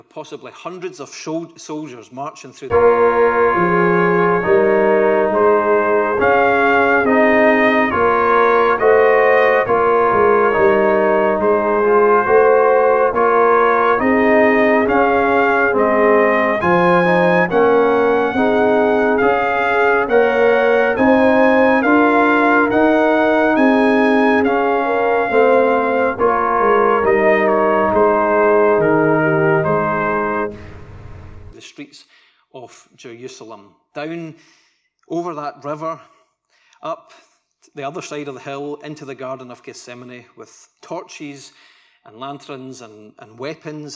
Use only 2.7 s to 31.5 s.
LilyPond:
<<
  \new Staff \with { instrumentName = "trumpet" } { \time 4/4 \tempo 4 = 69 cis''2. c''4 | f''4 dis''4 cis''4 dis''4 | cis''2 c''2 | cis''4 dis''4 f''4 dis''4 |
gis''4 fis''2 f''4 | fis''4 gis''4 f''4 fis''4 | gis''4 f''2 cis''4 | dis''8 cis''8 c''4 ais'4 c''4 | }
  \new Staff \with { instrumentName = "horn" } { \time 4/4 ais'4 gis'4 ais'4 gis'4~ | gis'2 ais'4 c''4 | ais'2 gis'4 c''4 | ais'4 gis'2. |
c''4 ais'4 gis'2 | cis''4 c''4 ais'2 | gis'4. ais'8 c''4 ais'4~ | ais'4 gis'4. g'8 gis'4 | }
  \new Staff \with { instrumentName = "trombone" } { \time 4/4 f'2 dis'2 | cis'4 dis'4 f'4 fis'4 | f'4 dis'4. f'8 fis'4 | f'4 dis'4 cis'4 c'4 |
f'8 dis'8 cis'4 dis'4 gis'4 | ais'4 dis'4 f'4 dis'4~ | dis'4 cis'4 c'4 f'4 | dis'1 | }
  \new Staff \with { instrumentName = "tuba" } { \time 4/4 ais4 f4 g4 gis4 | cis'4 c'4 ais4 a4 | ais8 gis8 g4 gis4 a4 | ais4 c'4 cis'4 gis4 |
f4 ais4 c'4 cis'4 | ais4 c'4 d'4 dis'4 | c'4 cis'4 a4 ais8 gis8 | g4 gis4 dis4 gis4 | }
>>